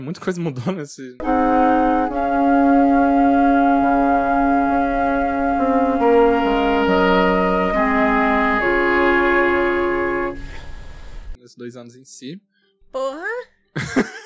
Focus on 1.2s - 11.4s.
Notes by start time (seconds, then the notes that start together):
1.20 C4 D#4 G#4 F#5
2.08 C#4 F5
3.81 C#3
4.68 C#4
5.57 C4
5.98 A#3 A#4
6.43 G#3
6.86 F#3 D#5
7.72 G#3 C4 G#4
8.60 C#3 F4 C#5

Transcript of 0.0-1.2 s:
Muita coisa mudou nesse-